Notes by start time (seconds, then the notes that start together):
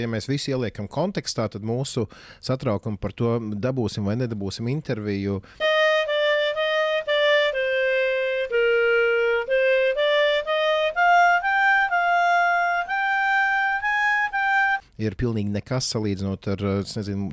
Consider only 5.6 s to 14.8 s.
5.60 D#5
6.07 D5
6.55 D#5
7.06 D5
7.53 C5
8.50 A#4
9.47 C5
9.95 D5
10.45 D#5
10.94 F5
11.41 G5
11.89 F5
12.86 G5
13.81 G#5
14.31 G5